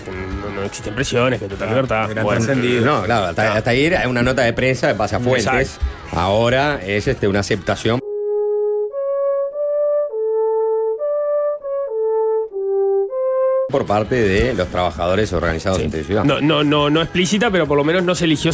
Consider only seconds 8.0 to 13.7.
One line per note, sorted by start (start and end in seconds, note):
8.00 8.90 G#4
8.90 9.50 C#5
9.52 10.10 D5
10.10 10.98 A4
10.98 11.58 D5
11.61 11.87 C#5
11.87 12.47 A4
12.51 13.08 G4
13.08 13.68 C5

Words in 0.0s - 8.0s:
Eh, No, existen presiones, que total libertad. eran Bueno, trascendidos. No, claro, hasta, hasta ahí era una nota de prensa de base a fuentes. Exacto. Ahora es este, una aceptación